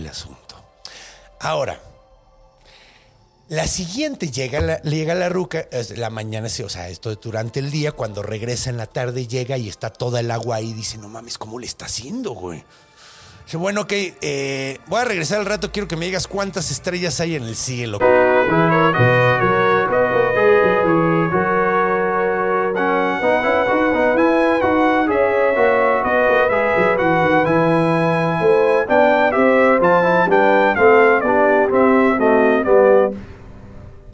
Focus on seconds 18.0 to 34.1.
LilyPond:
<<
  \new Staff \with { instrumentName = "trumpet" } { \time 4/4 \tempo 4 = 127 b'4. cis''8 dis''4 cis''4 | dis''2 cis''2~ | cis''2 fis''2~ | fis''4 gis''4 fis''4 e''4~ |
e''4 dis''4 e''4 fis''4 | gis''2. g''4 | e''4 a''4 g''4 f''4 | d''4 e''4 dis''4 d''4 | }
  \new Staff \with { instrumentName = "horn" } { \time 4/4 fis'4 gis'8 ais'8 b'4 ais'4 | b'2. ais'4~ | ais'2. b'4~ | b'2. cis''4~ |
cis''4 b'2.~ | b'2 c''4 d''4 | c''2 b'4 a'4 | g'2 fis'4 g'4 | }
  \new Staff \with { instrumentName = "trombone" } { \time 4/4 dis'4 e'4 fis'2~ | fis'4 gis'2 fis'4~ | fis'2 cis'4 dis'8 e'8 | fis'8 dis'8 e'4 fis'4 gis'4 |
fis'2 gis'4 fis'4 | e'2. d'4 | g'4 f'8 e'8 d'4 c'4 | d'4 c'4 a4 b4 | }
  \new Staff \with { instrumentName = "tuba" } { \time 4/4 b4 e4 b,4 fis4 | b8 ais8 gis8 fis8 e4 fis4~ | fis2. b8 cis'8 | dis'8 b8 e'4 dis'4 cis'4 |
ais4 b8 ais8 gis8 fis8 e8 dis8 | e2 a4 b4 | c'4 f4 g4 a4 | b4 c'2 g4 | }
>>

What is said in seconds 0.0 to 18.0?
el asunto. Ahora, la siguiente llega la, llega la ruca, es la mañana, sí, o sea, esto es durante el día, cuando regresa en la tarde llega y está toda el agua ahí, dice, no mames, ¿cómo le está haciendo, güey? Dice, bueno, ok, eh, voy a regresar al rato, quiero que me digas cuántas estrellas hay en el cielo.